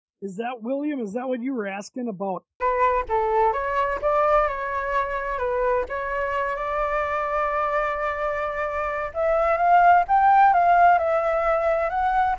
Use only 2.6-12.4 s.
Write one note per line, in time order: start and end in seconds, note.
2.60 3.05 B4
3.08 3.52 A4
3.52 3.99 C#5
4.01 4.48 D5
4.48 5.38 C#5
5.38 5.84 B4
5.89 6.55 C#5
6.55 9.11 D5
9.14 9.57 E5
9.57 10.04 F5
10.08 10.53 G5
10.53 10.98 F5
10.98 11.89 E5
11.89 12.36 F#5